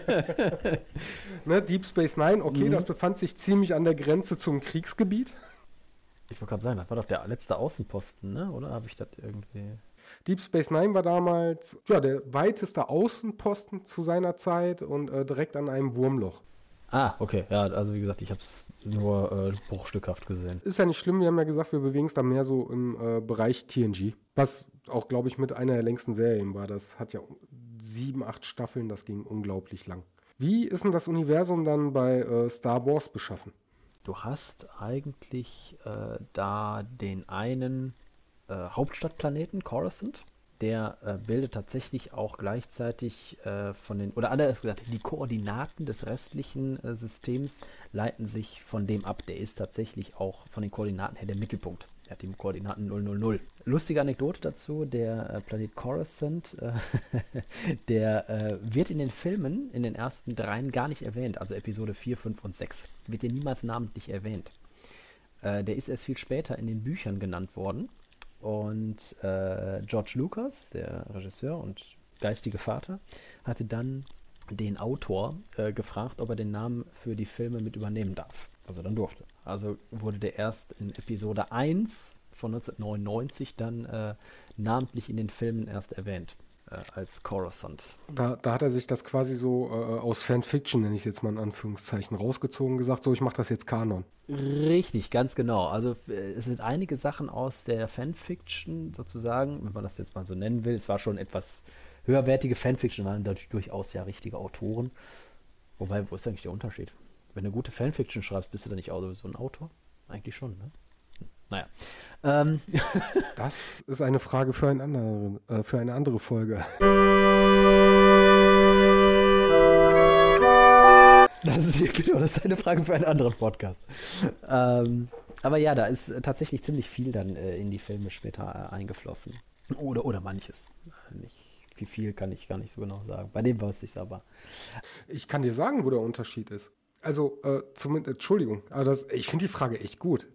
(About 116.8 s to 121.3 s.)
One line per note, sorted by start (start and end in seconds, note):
116.80 119.47 G3
116.80 120.81 G4
116.80 119.94 B4
116.80 119.49 D5
119.47 120.37 E3
119.47 120.39 E5
119.94 120.39 C#5
120.37 121.26 B3
120.37 121.26 D5
120.37 120.81 F#5
120.81 121.26 F#4
120.81 121.26 G5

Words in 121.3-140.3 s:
Das ist, genau, das ist eine Frage für einen anderen Podcast. Ähm, aber ja, da ist tatsächlich ziemlich viel dann äh, in die Filme später äh, eingeflossen. Oder, oder manches. Nicht wie viel kann ich gar nicht so genau sagen. Bei dem weiß ich es aber. Ich kann dir sagen, wo der Unterschied ist. Also, äh, zumindest, Entschuldigung, aber das, ich finde die Frage echt gut.